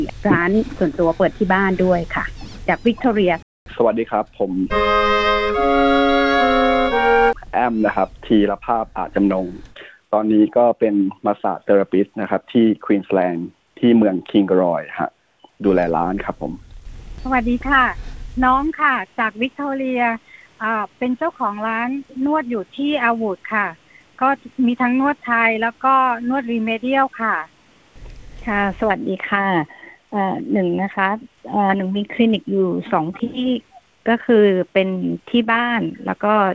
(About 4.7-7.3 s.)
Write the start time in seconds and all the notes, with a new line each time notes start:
4.70 G#3 G#4 C5 D#5
5.53 C#4 C#5 F5
6.38 C4
6.90 A#3 A#4 G5